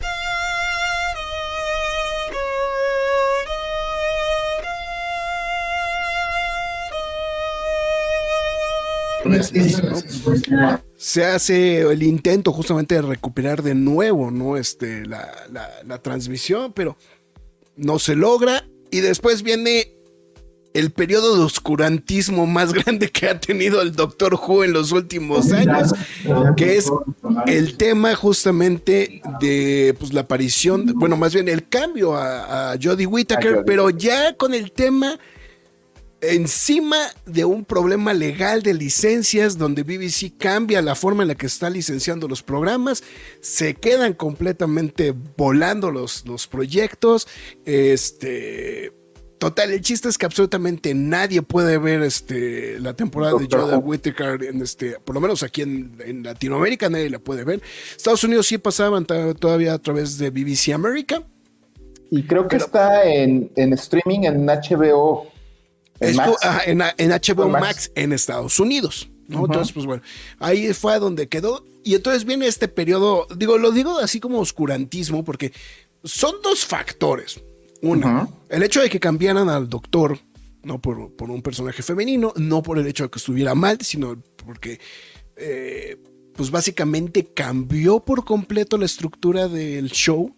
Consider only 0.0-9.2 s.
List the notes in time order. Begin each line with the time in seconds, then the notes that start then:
0.02 F5
1.14 D#5
2.32 C#5
3.46 D#5
4.63 F5
6.91 D#5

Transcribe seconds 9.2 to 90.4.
vez Se hace el intento justamente de recuperar de nuevo, ¿no? Este, la, la transmisión, pero no se logra. Y después viene el periodo de oscurantismo más grande que ha tenido el Doctor Who en los últimos años, que es el tema justamente de pues, la aparición, bueno, más bien el cambio a, a Jodie Whittaker, pero ya con el tema encima de un problema legal de licencias donde BBC cambia la forma en la que está licenciando los programas, se quedan completamente volando los, los proyectos, este Total, el chiste es que absolutamente nadie puede ver este, la temporada de Jodie Whittaker, en este, por lo menos aquí en, Latinoamérica nadie la puede ver. Estados Unidos sí pasaban todavía a través de BBC America. Y creo que está en, streaming en HBO. En, Max. en, HBO Max. en Estados Unidos. ¿no? Entonces, pues bueno, ahí fue donde quedó. Y entonces viene este periodo, digo, lo digo así como oscurantismo, porque son dos factores. Una, el hecho de que cambiaran al doctor, no por, por, un personaje femenino, no por el hecho de que estuviera mal, sino porque eh, pues básicamente cambió por completo la estructura del show.